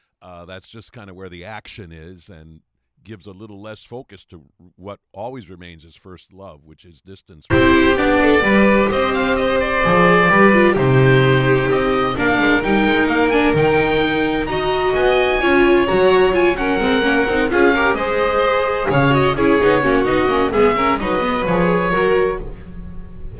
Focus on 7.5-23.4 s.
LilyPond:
<<
  \new Staff \with { instrumentName = "oboe" } { \time 4/4 \tempo 4 = 129 c''4 d''2 dis''8 f''8 | dis''8 d''2~ d''8 c''4~ | c''4 dis''4 f''4 g''4 | f''8 gis''8 g''2 ais''4 |
gis''2 ais''4 gis''8 fis''8~ | fis''4. f''4 dis''4.~ | dis''8 f''8 dis''8 cis''4. dis''4 | e''4 dis''4 cis''2 | }
  \new Staff \with { instrumentName = "violin" } { \time 4/4 g'4. a'8 b'4 c''4~ | c''2 b'4 g'4~ | g'2 ais'2~ | ais'2. dis''4~ |
dis''4 cis''2~ cis''8 ais'8~ | ais'4. gis'8 ais'8 c''4.~ | c''8 cis''4 gis'4 fis'4. | gis'8 ais'8 b'2 ais'4 | }
  \new Staff \with { instrumentName = "viola" } { \time 4/4 e'4 d'4 g'2~ | g'4 gis'4 g'8 f'8 dis'4~ | dis'2 d'4 dis'4~ | dis'8 d'8 dis'2 fis'4~ |
fis'4 f'4 fis'4 f'8 cis'8 | c'8 cis'8 dis'8 f'8 g'8 gis'4.~ | gis'4 fis'8 e'8 dis'8 cis'8 dis'8 cis'8 | b8 cis'8 dis'8 b8 gis'4 fis'4 | }
  \new Staff \with { instrumentName = "double bass" } { \time 4/4 c'4 b4 g4 c'4~ | c'4 f4 g4 c4~ | c4 c'4 ais8 gis8 g8 gis8 | ais4 dis2 dis'4 |
b4 cis'4 fis2 | gis8 ais8 c'8 cis'4 gis4.~ | gis8 cis4 cis'8 b8 ais8 b8 ais8 | gis4 fis4 f4 fis4 | }
>>